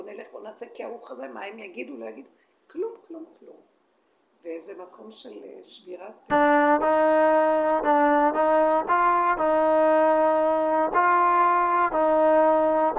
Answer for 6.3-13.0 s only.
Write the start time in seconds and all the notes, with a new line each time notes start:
6.30 D4
6.81 D#4
7.83 D4
8.33 D#4
8.88 F4
9.37 D#4
10.94 F4
11.92 D#4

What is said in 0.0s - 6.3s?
נלך, בוא נעשה, כי הרוח הזה, מה הם יגידו, לא יגידו. כלום, כלום, כלום. וזה מקום של אה, שבירת